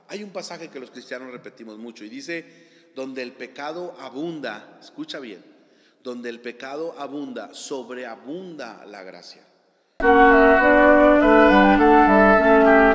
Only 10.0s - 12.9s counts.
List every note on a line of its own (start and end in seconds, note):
10.00 10.57 A#3
10.00 10.59 C#4
10.00 11.19 F#4
10.00 10.31 F#5
10.31 10.60 E5
10.57 11.16 B3
10.57 12.37 D4
10.57 11.20 D5
11.20 11.50 A3
11.20 11.78 B4
11.20 11.49 E5
11.49 11.78 G3
11.49 11.63 F#5
11.63 11.77 G5
11.78 12.06 A3
11.78 12.65 A4
11.78 12.07 F#5
12.06 12.36 G3
12.06 12.94 E5
12.37 12.94 A3
12.37 12.94 C#4
12.65 12.94 G4